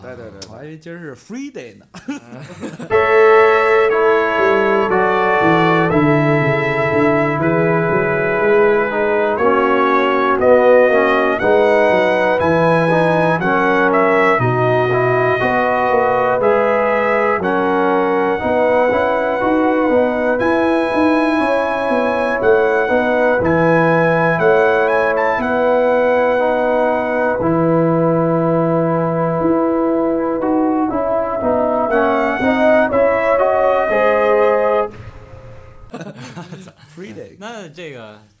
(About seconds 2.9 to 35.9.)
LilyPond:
<<
  \new Staff \with { instrumentName = "trumpet" } { \time 4/4 \tempo 4 = 60 e''4 cis''4 d''4 e''4~ | e''8 b'2 cis''4 dis''8~ | dis''8 fis''4 gis''4 fis''8 e''8 dis''8~ | dis''4. e''4 fis''4.~ |
fis''4. gis''2 fis''8~ | fis''8 gis''4 fis''8 gis''16 a''16 fis''4.~ | fis''8 gis''2.~ gis''8~ | gis''4 fis''4 e''8 dis''4. | }
  \new Staff \with { instrumentName = "horn" } { \time 4/4 cis''4 a'2.~ | a'8 gis'2 fis'4.~ | fis'8 b'2 ais'4 fis'8~ | fis'8 b'2 ais'4 b'8~ |
b'2~ b'8 cis''4. | b'4. cis''4 b'4.~ | b'1 | e''4. dis''8 cis''4 c''4 | }
  \new Staff \with { instrumentName = "trombone" } { \time 4/4 a'4 e'4 fis'4 e'4~ | e'2 dis'8 cis'4 b8 | cis'8 dis'4 e'8 dis'8 cis'4 dis'8 | e'8 fis'4 gis'4 cis'4 dis'8 |
e'8 fis'8 dis'8 e'2~ e'8 | dis'8 e'2. dis'8~ | dis'8 e'2. fis'8 | e'8 dis'8 cis'8 dis'8 e'8 fis'8 gis'4 | }
  \new Staff \with { instrumentName = "tuba" } { \time 4/4 a4. g8 fis8 e8 d8 cis8 | d8 e8 fis8 gis4 ais4 b8 | ais8 gis8 fis8 e4 fis4 b,8~ | b,8 b8 ais8 gis4 fis4 b8 |
cis'8 dis'8 b8 e'8 dis'8 cis'8 b8 a8 | b8 e4 a4 b4.~ | b8 e2 e'4 dis'8 | cis'8 b8 ais8 c'8 cis'4 gis4 | }
>>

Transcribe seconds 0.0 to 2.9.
对对对我还以为今儿是 free day 呢。